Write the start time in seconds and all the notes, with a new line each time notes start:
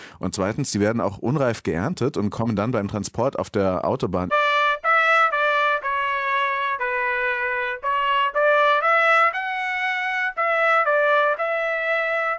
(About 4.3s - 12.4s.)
4.30 D5
4.83 E5
5.31 D5
5.82 C#5
6.79 B4
7.82 C#5
8.34 D5
8.81 E5
9.33 F#5
10.36 E5
10.85 D5
11.37 E5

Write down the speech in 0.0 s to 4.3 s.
Und zweitens, die werden auch unreif geerntet und kommen dann beim Transport auf der Autobahn